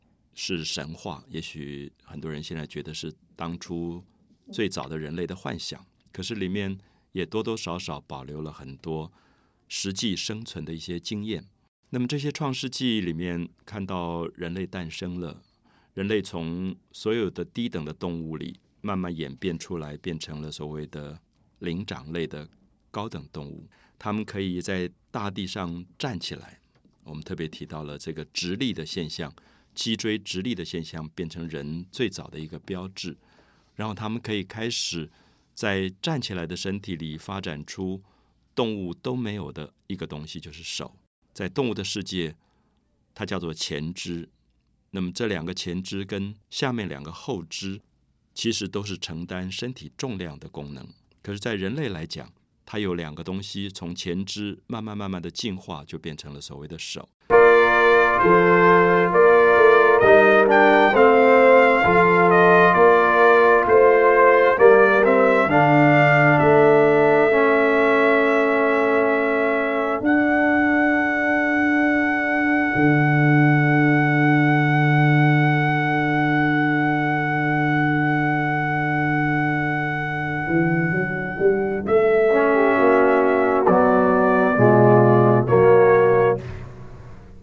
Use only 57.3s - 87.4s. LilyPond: <<
  \new Staff \with { instrumentName = "trumpet" } { \time 4/4 \tempo 4 = 66 d''4 c''4 d''4 dis''8 g''8 | f''4. dis''8 d''4 c''4 | d''8 e''8 f''4 e''2~ | e''2 fis''2~ |
fis''1~ | fis''1~ | fis''2. e''4~ | e''4 d''2 cis''4 | }
  \new Staff \with { instrumentName = "horn" } { \time 4/4 ais'4 a'4 ais'2 | c''4 a'4 ais'4 c''4 | ais'4 a'2.~ | a'1~ |
a'1~ | a'1~ | a'2.~ a'8. g'16 | fis'2 f'4 fis'4 | }
  \new Staff \with { instrumentName = "trombone" } { \time 4/4 f'2. dis'8 d'8 | c'4 f'2. | ais8 c'8 d'2 cis'4~ | cis'2 d'2~ |
d'1~ | d'1~ | d'2.~ d'8 cis'8~ | cis'4 fis4 gis4 ais4 | }
  \new Staff \with { instrumentName = "tuba" } { \time 4/4 ais4 f4 ais8 a8 g4 | a4 f4 ais4 a4 | g4 d4 a2~ | a2 d'2~ |
d'4 d2.~ | d1~ | d4. e8 fis8 g8 a4 | ais4 b4 b,4 fis4 | }
>>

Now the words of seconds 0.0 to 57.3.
是神话，也许很多人现在觉得是当初最早的人类的幻想，可是里面也多多少少保留了很多实际生存的一些经验。那么这些创世纪里面看到人类诞生了，人类从所有的低等的动物里。慢慢演变出来，变成了所谓的灵长类的高等动物。它们可以在大地上站起来。我们特别提到了这个直立的现象，脊椎直立的现象变成人最早的一个标志。然后，它们可以开始在站起来的身体里发展出动物都没有的一个东西，就是手。在动物的世界，它叫做前肢。那么，这两个前肢跟下面两个后肢。其实都是承担身体重量的功能，可是，在人类来讲，它有两个东西从前肢慢慢慢慢的进化，就变成了所谓的手。